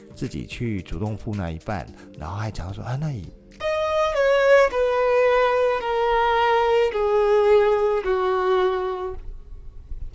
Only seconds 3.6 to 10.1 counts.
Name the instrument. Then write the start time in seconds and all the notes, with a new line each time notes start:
violin
3.60 D#5
4.14 C#5
4.71 B4
5.80 A#4
6.92 G#4
8.03 F#4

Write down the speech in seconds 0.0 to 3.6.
自己去主动付那一半，然后还讲说啊，那以